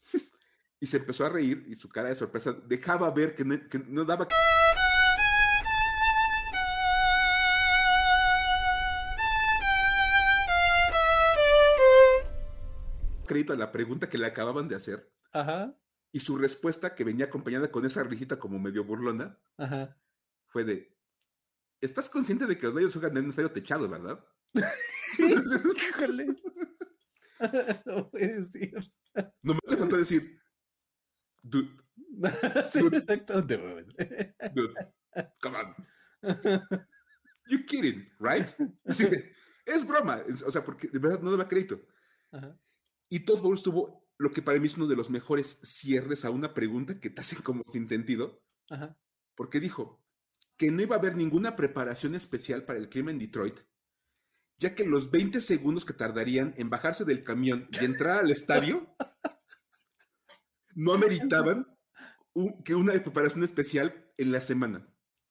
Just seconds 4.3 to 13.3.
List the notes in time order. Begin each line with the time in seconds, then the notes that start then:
4.30 E5
4.76 F#5
5.17 G#5
5.64 A5
6.52 F#5
9.16 A5
9.61 G5
10.47 F5
10.92 E5
11.35 D5
11.77 C5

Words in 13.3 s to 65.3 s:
crédito a la pregunta que le acababan de hacer. Ajá. Y su respuesta, que venía acompañada con esa risita como medio burlona, Ajá. fue de: ¿Estás consciente de que los Lions juegan en un estadio techado, verdad? Híjole. no puede decir. No me falta decir, dude. sí, exacto, dude. Dude, come on. You kidding, right? es broma, o sea, porque de verdad no daba crédito. Y Todd Bowles tuvo lo que para mí es uno de los mejores cierres a una pregunta que te hace como sin sentido. Porque dijo que no iba a haber ninguna preparación especial para el clima en Detroit ya que los 20 segundos que tardarían en bajarse del camión y entrar al estadio no ameritaban que una preparación especial en la semana.